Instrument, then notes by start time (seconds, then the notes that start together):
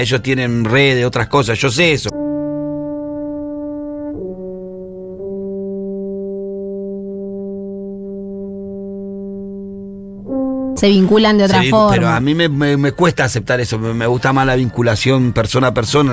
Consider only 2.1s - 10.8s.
tuba
2.10 D4
4.16 F#3
5.17 G3
10.28 C4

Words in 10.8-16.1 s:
Se vinculan de otra Se forma. Pero a mí me, me- me cuesta aceptar eso. Me, me gusta más la vinculación persona a persona.